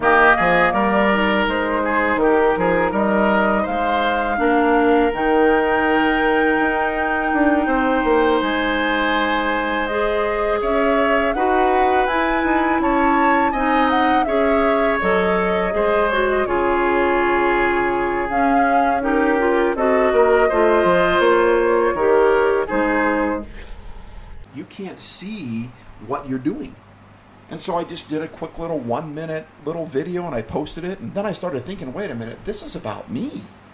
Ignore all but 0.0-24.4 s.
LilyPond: <<
  \new Staff \with { instrumentName = "flute" } { \time 4/4 \tempo 4 = 82 dis''4 d''4 c''4 ais'4 | dis''4 f''2 g''4~ | g''2.~ g''8 gis''8~ | gis''4. dis''4 e''4 fis''8~ |
fis''8 gis''4 a''4 gis''8 fis''8 e''8~ | e''8 dis''4. cis''16 dis''16 cis''4.~ | cis''4 f''4 ais'4 dis''4~ | dis''4 cis''2 c''4 | }
  \new Staff \with { instrumentName = "oboe" } { \time 4/4 g'8 gis'8 ais'4. gis'8 g'8 gis'8 | ais'4 c''4 ais'2~ | ais'2~ ais'8 c''4.~ | c''2~ c''8 cis''4 b'8~ |
b'4. cis''4 dis''4 cis''8~ | cis''4. c''4 gis'4.~ | gis'2 g'4 a'8 ais'8 | c''2 ais'4 gis'4 | }
  \new Staff \with { instrumentName = "clarinet" } { \time 4/4 ais4. dis'2~ dis'8~ | dis'2 d'4 dis'4~ | dis'1~ | dis'4. gis'2 fis'8~ |
fis'8 e'2 dis'4 gis'8~ | gis'8 a'4 gis'8 fis'8 f'4.~ | f'4 cis'4 dis'8 f'8 fis'4 | f'2 g'4 dis'4 | }
  \new Staff \with { instrumentName = "bassoon" } { \time 4/4 dis8 f8 g4 gis4 dis8 f8 | g4 gis4 ais4 dis4~ | dis4 dis'4 d'8 c'8 ais8 gis8~ | gis2~ gis8 cis'4 dis'8~ |
dis'8 e'8 dis'8 cis'4 c'4 cis'8~ | cis'8 fis4 gis4 cis4.~ | cis4 cis'2 c'8 ais8 | a8 f8 ais4 dis4 gis4 | }
>>